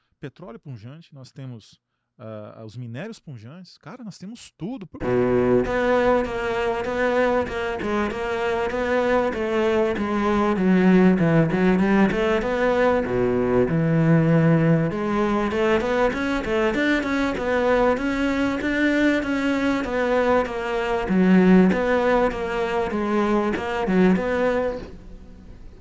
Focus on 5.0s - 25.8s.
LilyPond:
\new Staff \with { instrumentName = "cello" } { \time 4/4 \tempo 4 = 97 b,4 b4 ais4 b4 | ais8 gis8 ais4 b4 a4 | gis4 fis4 e8 fis8 g8 a8 | b4 b,4 e2 |
gis4 a8 b8 cis'8 a8 d'8 cis'8 | b4 cis'4 d'4 cis'4 | b4 ais4 fis4 b4 | ais4 gis4 ais8 fis8 b4 | }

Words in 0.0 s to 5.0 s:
petróleo punjante, nós temos ah, os minérios punjantes. Cara, nós temos tudo. Por